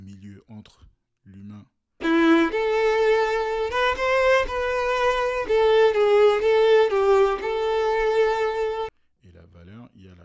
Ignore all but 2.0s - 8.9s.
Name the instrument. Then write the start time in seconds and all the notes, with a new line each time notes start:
violin
2.02 E4
2.51 A4
3.70 B4
3.96 C5
4.47 B4
5.48 A4
5.94 G#4
6.41 A4
6.90 G4
7.41 A4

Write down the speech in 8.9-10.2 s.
et la valeur, il y a la